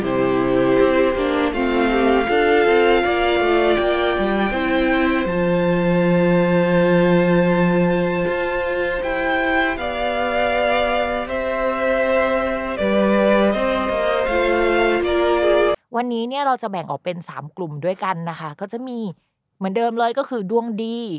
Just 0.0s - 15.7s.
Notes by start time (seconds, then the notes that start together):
0.00 C3 E4 G4 C5
0.79 C4
1.15 A#3 D4
1.51 A3 C4 F4 F5
1.91 G4
2.24 D4 F4 A4
2.66 C4
3.03 A#3 D5
3.39 A3
3.75 A#3 G5
4.18 G3
4.51 C4 E4 C5
5.25 F3 F4 A5
8.26 F4
9.02 E4 G4 G5
9.77 B3 D5 F5
11.27 C4 C5 E5
12.77 G3 B4 D5
13.51 C4 C5 D#5
13.88 A#3
14.25 A3 F4 F5
15.00 A#3 A#4 D5
15.41 G#4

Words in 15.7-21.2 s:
วันนี้เนี่ยเราจะแบ่งออกเป็น 3 กลุ่มด้วยกันนะคะ ก็จะมี เหมือนเดิมเลยก็คือดวงดี